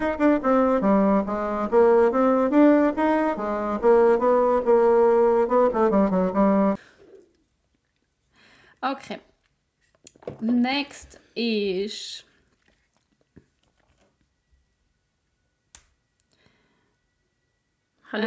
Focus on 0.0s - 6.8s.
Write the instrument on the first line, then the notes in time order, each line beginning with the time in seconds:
bassoon
0.00 D#4
0.18 D4
0.42 C4
0.81 G3
1.26 G#3
1.70 A#3
2.11 C4
2.50 D4
2.96 D#4
3.36 G#3
3.81 A#3
4.19 B3
4.65 A#3
5.47 B3
5.73 A3
5.90 G3
6.10 F#3
6.33 G3